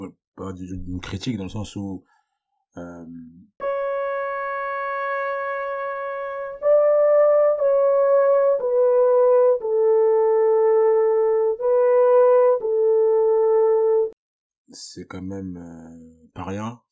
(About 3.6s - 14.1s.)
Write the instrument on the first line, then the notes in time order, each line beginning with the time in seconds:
horn
3.60 C#5
6.61 D5
7.59 C#5
8.60 B4
9.60 A4
11.59 B4
12.60 A4